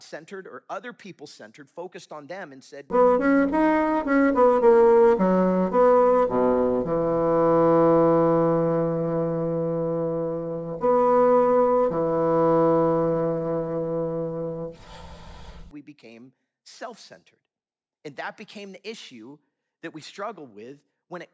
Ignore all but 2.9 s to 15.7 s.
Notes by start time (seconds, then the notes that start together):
2.90 B3
3.18 C#4
3.51 D#4
4.05 C#4
4.34 B3
4.61 A#3
5.18 F#3
5.70 B3
6.28 B2
6.84 E3
10.80 B3
11.90 E3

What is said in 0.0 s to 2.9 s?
centered or other people centered, focused on them, and said